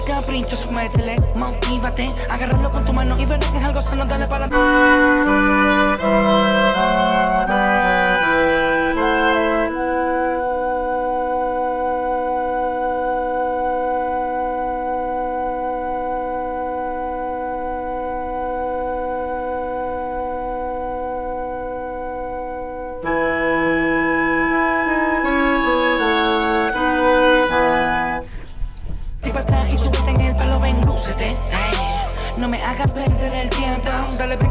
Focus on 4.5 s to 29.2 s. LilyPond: <<
  \new Staff \with { instrumentName = "flute" } { \time 4/4 \tempo 4 = 81 b'4 d''4 e''4 fis''4 | g''2 fis''8 e''8 fis''4~ | fis''1~ | fis''1~ |
fis''1~ | fis''1~ | fis''4 gis''2.~ | gis''4 fis''2 gis''4 | }
  \new Staff \with { instrumentName = "oboe" } { \time 4/4 fis'4 b'4 c''2 | b'2 c''4 b'4~ | b'1~ | b'1~ |
b'1~ | b'1~ | b'1 | cis''2 b'2 | }
  \new Staff \with { instrumentName = "clarinet" } { \time 4/4 d'2 g4 a4 | b4 e'2. | dis'1~ | dis'1~ |
dis'1~ | dis'1~ | dis'4 e'2.~ | e'2 dis'4 b4 | }
  \new Staff \with { instrumentName = "bassoon" } { \time 4/4 b4 g4 e4 fis4 | g8 fis8 e4 a4 b4~ | b1~ | b1~ |
b1~ | b1~ | b4 e2 e'8 dis'8 | cis'8 b8 a4 b4 e4 | }
>>